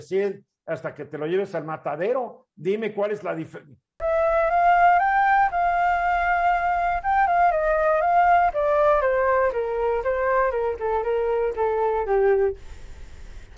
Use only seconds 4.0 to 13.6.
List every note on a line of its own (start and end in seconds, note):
4.00 4.50 E5
4.50 4.99 F5
4.99 5.49 G5
5.51 7.02 F5
7.03 7.27 G5
7.27 7.51 F5
7.51 8.01 D#5
8.01 8.51 F5
8.53 9.01 D5
9.01 9.51 C5
9.52 10.03 A#4
10.03 10.50 C5
10.50 10.76 A#4
10.79 11.03 A4
11.03 11.53 A#4
11.55 12.06 A4
12.06 12.56 G4